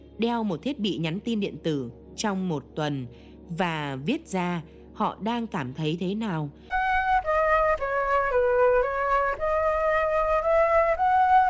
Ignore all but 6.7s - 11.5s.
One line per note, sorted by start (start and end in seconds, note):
6.70 7.21 F#5
7.24 7.77 D#5
7.79 8.31 C#5
8.31 8.82 B4
8.82 9.35 C#5
9.38 10.42 D#5
10.42 10.95 E5
10.96 11.49 F#5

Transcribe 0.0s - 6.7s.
đeo một thiết bị nhắn tin điện tử trong một tuần và viết ra họ đang cảm thấy thế nào